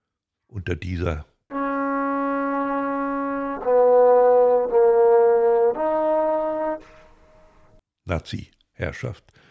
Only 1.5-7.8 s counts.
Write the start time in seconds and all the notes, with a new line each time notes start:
1.50 C#4
3.63 B3
4.69 A#3
5.74 D#4